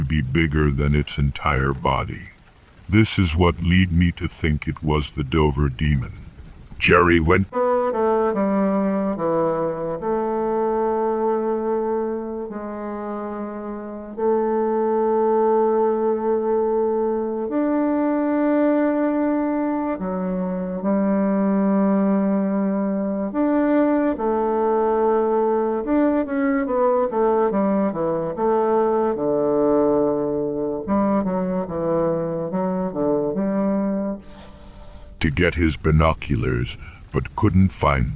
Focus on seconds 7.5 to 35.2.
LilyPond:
\new Staff \with { instrumentName = "bassoon" } { \time 4/4 \tempo 4 = 72 b8 a8 g4 e4 a4~ | a2 gis2 | a1 | d'2. fis4 |
g2. d'4 | a2 d'8 cis'8 b8 a8 | g8 e8 a4 d2 | g8 fis8 e4 fis8 d8 g4 | }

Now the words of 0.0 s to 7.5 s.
be bigger than its entire body. This is what led me to think it was the Dover demon. Jerry went